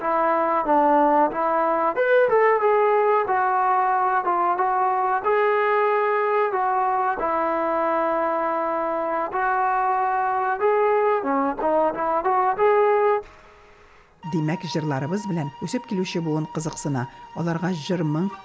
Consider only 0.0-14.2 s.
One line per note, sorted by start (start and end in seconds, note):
0.00 0.65 E4
0.65 1.30 D4
1.31 1.95 E4
1.95 2.28 B4
2.29 2.60 A4
2.60 3.25 G#4
3.27 4.24 F#4
4.24 4.57 F4
4.57 5.22 F#4
5.24 6.52 G#4
6.52 7.17 F#4
7.19 9.31 E4
9.32 10.59 F#4
10.59 11.23 G#4
11.23 11.55 C#4
11.61 11.93 D#4
11.94 12.24 E4
12.24 12.56 F#4
12.57 13.22 G#4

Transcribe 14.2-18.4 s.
Димәк, җырларыбыз белән үсеп килүче буын кызыксына. Аларга җыр-моң,